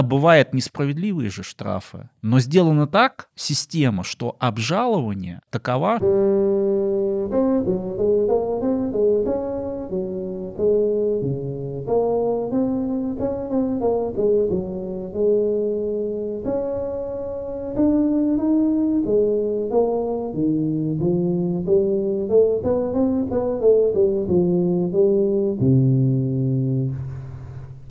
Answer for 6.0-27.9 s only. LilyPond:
\new Staff \with { instrumentName = "tuba" } { \time 4/4 \tempo 4 = 92 g2 c'8 fis8 gis8 ais8 | c'8 gis8 cis'4 fis4 gis4 | cis4 ais4 c'4 cis'8 c'8 | ais8 gis8 fis4 gis2 |
cis'2 d'4 dis'4 | gis4 ais4 dis4 f4 | g4 a8 b8 c'8 b8 a8 g8 | f4 g4 c2 | }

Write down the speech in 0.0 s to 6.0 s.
бывают несправедливые же штрафы. Но сделано так, система, что обжалование такова,